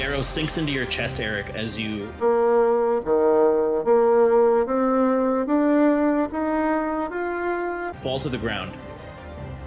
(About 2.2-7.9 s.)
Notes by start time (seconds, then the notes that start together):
2.20 A#3
3.04 D#3
3.84 A#3
4.66 C4
5.46 D4
6.32 D#4
7.10 F4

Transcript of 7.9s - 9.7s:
fall to the ground.